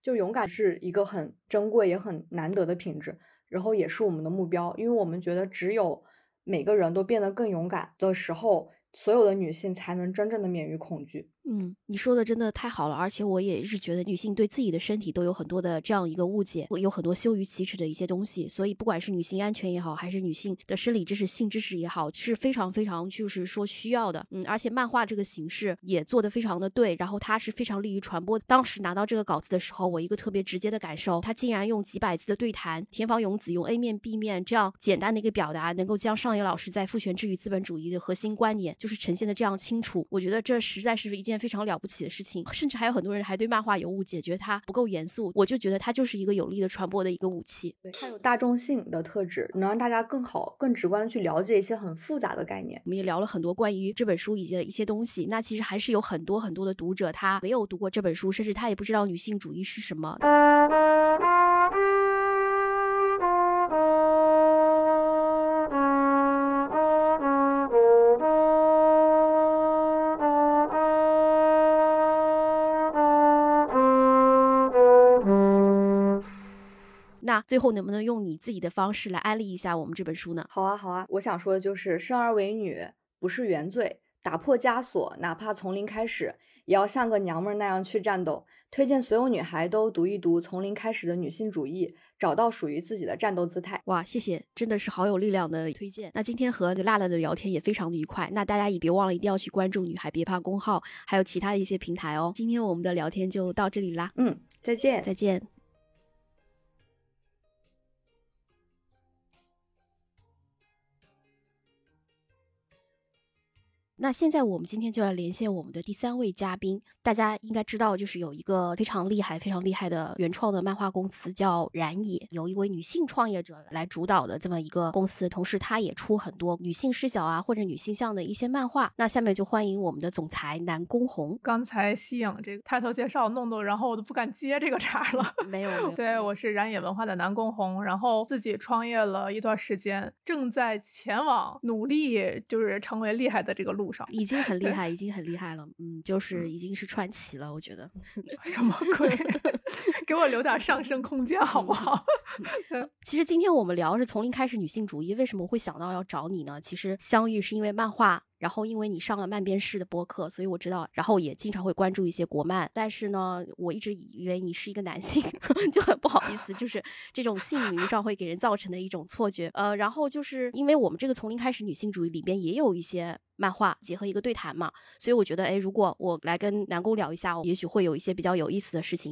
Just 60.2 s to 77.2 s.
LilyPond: \new Staff \with { instrumentName = "trombone" } { \time 4/4 \tempo 4 = 120 d'4 dis'4 f'4 g'4~ | g'2 f'4 dis'4~ | dis'2. cis'4~ | cis'4 dis'4 cis'4 ais4 |
dis'1 | d'4 dis'2.~ | dis'4. d'4. c'4~ | c'4 b4 g2 | }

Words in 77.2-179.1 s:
那最后能不能用你自己的方式来安利一下我们这本书呢？好啊，好啊。我想说的就是生而为女不是原罪。打破枷锁，哪怕从零开始，也要像个娘们儿那样去战斗。推荐所有女孩都读一读《从零开始的女性主义》，找到属于自己的战斗姿态。哇，谢谢，真的是好有力量的推荐。那今天和辣辣的聊天也非常的愉快。那大家也别忘了一定要去关注“女孩别怕”公号，还有其他的一些平台哦。今天我们的聊天就到这里啦，嗯，再见，再见。那现在我们今天就要连线我们的第三位嘉宾，大家应该知道，就是有一个非常厉害、非常厉害的原创的漫画公司叫燃野，由一位女性创业者来主导的这么一个公司，同时她也出很多女性视角啊或者女性向的一些漫画。那下面就欢迎我们的总裁南宫红。刚才西影这个开头介绍弄弄，然后我都不敢接这个茬了。没有，没有。对，我是燃野文化的南宫红，然后自己创业了一段时间，正在前往努力就是成为厉害的这个路。已经很厉害，已经很厉害了，嗯，就是已经是传奇了，我觉得。什么鬼？给我留点上升空间好不好？其实今天我们聊是从零开始女性主义，为什么会想到要找你呢？其实相遇是因为漫画。然后因为你上了漫编室的播客，所以我知道，然后也经常会关注一些国漫。但是呢，我一直以为你是一个男性，就很不好意思，就是这种性名上会给人造成的一种错觉。呃，然后就是因为我们这个从零开始女性主义里边也有一些漫画结合一个对谈嘛，所以我觉得，哎，如果我来跟南宫聊一下，也许会有一些比较有意思的事情。